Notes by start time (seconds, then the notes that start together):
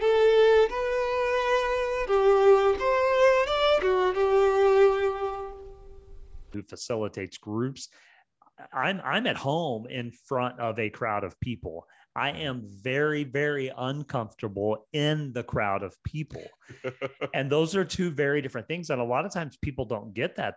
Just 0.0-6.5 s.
0.00 A4
0.69 B4
2.06 G4
2.79 C5
3.46 D5
3.82 F#4
4.14 G4